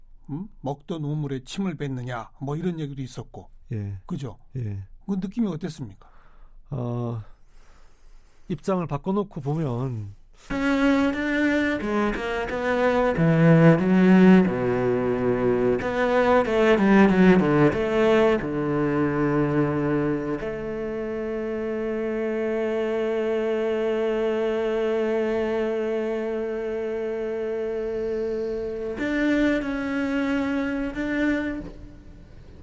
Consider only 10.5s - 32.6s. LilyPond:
\new Staff \with { instrumentName = "cello" } { \time 4/4 \tempo 4 = 91 cis'4 d'4 gis8 ais8 b4 | e4 fis4 b,2 | b4 a8 g8 fis8 d8 a4 | d2. a4~ |
a1~ | a1~ | a1 | d'4 cis'2 d'4 | }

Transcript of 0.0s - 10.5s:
음? 먹던 우물에 침을 뱉느냐, 뭐 이런 얘기도 있었고. 예. 그죠? 예. 그 느낌이 어땠습니까? 어, 입장을 바꿔놓고 보면,